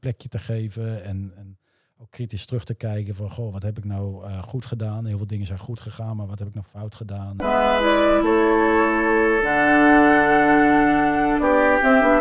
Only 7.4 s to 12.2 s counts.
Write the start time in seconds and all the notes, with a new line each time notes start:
7.40 G#3 B3 B4 E5
7.79 E4 D5
8.22 A3 A4 C#5
9.42 D3 D4 F#5
11.38 B3 G4 D5
11.81 C4 E5
12.01 B3 D4